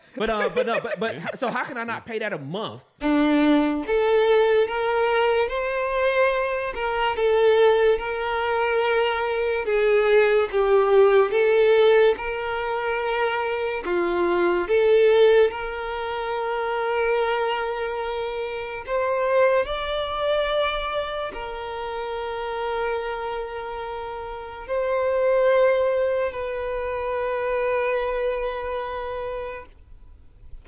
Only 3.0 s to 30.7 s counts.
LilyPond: \new Staff \with { instrumentName = "violin" } { \time 4/4 \tempo 4 = 72 d'4 a'4 ais'4 c''4~ | c''8 ais'8 a'4 ais'2 | gis'4 g'4 a'4 ais'4~ | ais'4 f'4 a'4 ais'4~ |
ais'2. c''4 | d''2 ais'2~ | ais'2 c''2 | b'1 | }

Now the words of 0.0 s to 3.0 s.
but uh, but no, but but so how can I not pay that a month